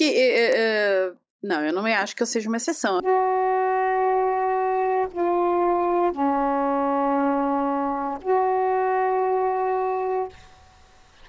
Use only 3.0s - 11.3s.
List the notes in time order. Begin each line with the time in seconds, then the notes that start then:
3.00 F#4
5.11 F4
6.11 C#4
8.21 F#4